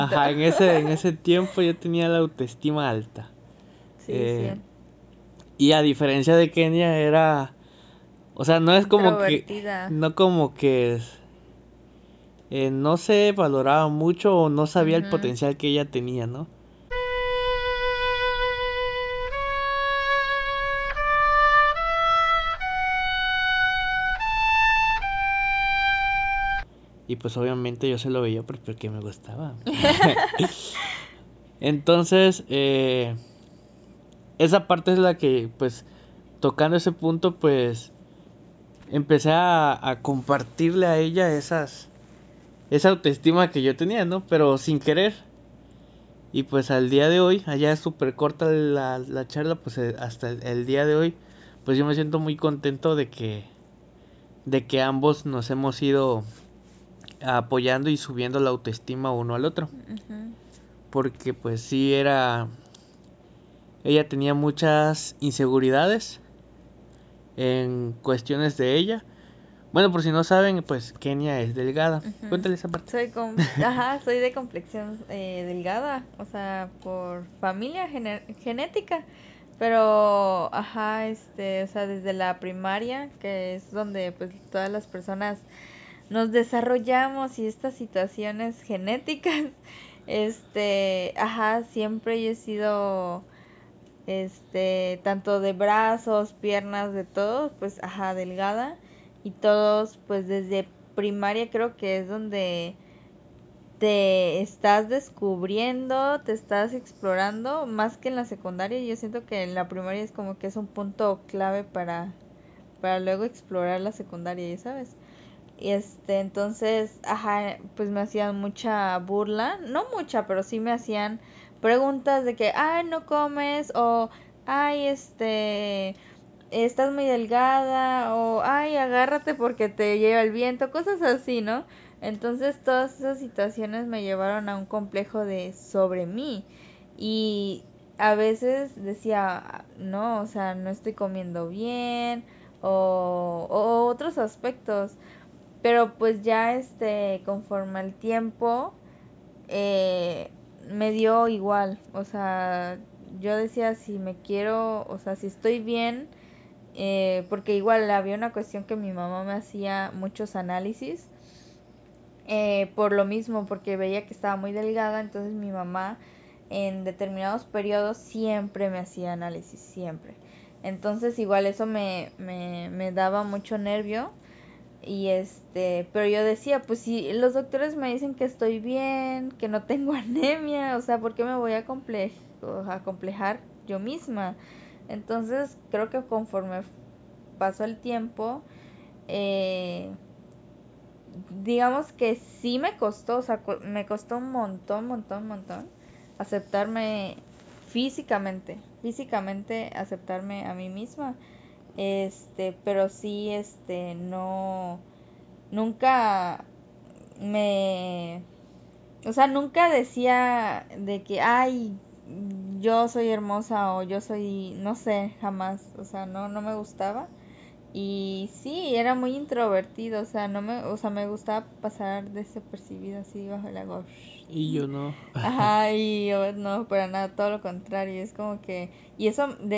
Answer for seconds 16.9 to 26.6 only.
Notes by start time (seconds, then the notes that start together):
16.90 B4
19.31 C#5
20.95 D5
21.74 E5
22.60 F#5
24.19 A5
25.01 G5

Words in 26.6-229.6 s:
Y pues obviamente yo se lo veía porque me gustaba. Entonces, eh, esa parte es la que, pues, tocando ese punto, pues, empecé a, a, compartirle a ella esas, esa autoestima que yo tenía, ¿no? Pero sin querer. Y pues al día de hoy, allá es súper corta la, la charla, pues eh, hasta el día de hoy, pues yo me siento muy contento de que de que ambos nos hemos ido apoyando y subiendo la autoestima uno al otro. Porque pues sí era ella tenía muchas inseguridades en cuestiones de ella. Bueno, por si no saben, pues Kenia es delgada. Cuéntale esa parte. Soy, Ajá, soy de complexión eh, delgada, o sea, por familia genética. Pero, ajá, este, o sea, desde la primaria, que es donde pues todas las personas nos desarrollamos y estas situaciones genéticas, este, ajá, siempre yo he sido, este, tanto de brazos, piernas, de todo, pues, ajá, delgada. Y todos, pues, desde primaria creo que es donde te estás descubriendo, te estás explorando, más que en la secundaria. Yo siento que en la primaria es como que es un punto clave para, para luego explorar la secundaria, ¿ya sabes? Y este, entonces, ajá, pues me hacían mucha burla, no mucha, pero sí me hacían preguntas de que, ay, no comes, o, ay, este, estás muy delgada, o, ay, agárrate porque te lleva el viento, cosas así, ¿no? Entonces todas esas situaciones me llevaron a un complejo de sobre mí. Y a veces decía, no, o sea, no estoy comiendo bien o, otros aspectos, pero pues ya este, conforme al tiempo, eh, me dio igual, o sea, yo decía si me quiero, o sea, si estoy bien, eh, porque igual había una cuestión que mi mamá me hacía muchos análisis eh, por lo mismo, porque veía que estaba muy delgada, entonces mi mamá en determinados periodos siempre me hacía análisis, siempre. Entonces igual eso me, me, me daba mucho nervio y este, pero yo decía, pues si los doctores me dicen que estoy bien, que no tengo anemia, o sea, ¿por qué me voy a, comple a complejar yo misma? Entonces creo que conforme pasó el tiempo, eh, digamos que sí me costó, o sea, me costó un montón, montón, montón aceptarme físicamente, físicamente aceptarme a mí misma. Este, pero sí, este, no, nunca me, o sea, nunca decía de que, ay, yo soy hermosa o yo soy, no sé, jamás, o sea, no, no me gustaba. Y sí, era muy introvertido, o sea, no me, o sea, me gustaba pasar desapercibido así bajo el agua. Y yo no. Ajá, y yo no, para nada, todo lo contrario, es como que, y eso, de